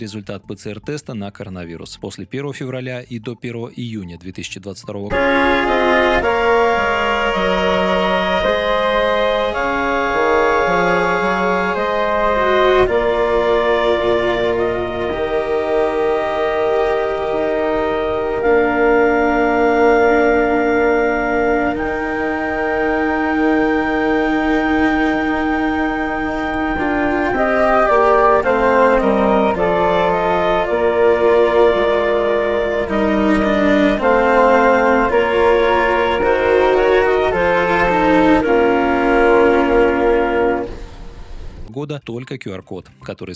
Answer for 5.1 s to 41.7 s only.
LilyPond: <<
  \new Staff \with { instrumentName = "clarinet" } { \time 4/4 \tempo 4 = 54 cis''8 dis''8 f''4 dis''2 | f''2 dis''4 d''4~ | d''8 dis''2.~ dis''8 | f''2. g''4~ |
g''1~ | g''4 f''8 dis''8 d''8 dis''8 d''4~ | d''4 dis''4 f''4 cis''4 | c''8 cis''16 dis''16 c''4 ais'2 | }
  \new Staff \with { instrumentName = "flute" } { \time 4/4 gis'4 cis''2 c''4 | cis''2 c''4 ais'4~ | ais'1~ | ais'1~ |
ais'1 | dis''8 d''8 c''8 ais'8 a'4 ais'4~ | ais'2 c''4 ais'4~ | ais'4 a'4 f'2 | }
  \new Staff \with { instrumentName = "cello" } { \time 4/4 f'4 ais'2 gis'4~ | gis'2~ gis'8 fis'8 f'4~ | f'4 g'2. | d'2. dis'4~ |
dis'2.~ dis'8 f'8 | g'4 c'4 f'2~ | f'4 dis'8 d'8 c'4 f'4 | fis'4 f'8 dis'8 cis'2 | }
  \new Staff \with { instrumentName = "bassoon" } { \time 4/4 cis'8 c'8 ais8 gis8 fis4 gis4 | cis8 dis8 f8 fis8 gis4 ais4 | ais,4 dis2 dis'4 | ais2. dis4~ |
dis2 dis'4. d'8 | c'8 ais8 a8 g8 f4 ais4 | gis4 g4 a4 ais4 | dis4 f4 ais2 | }
>>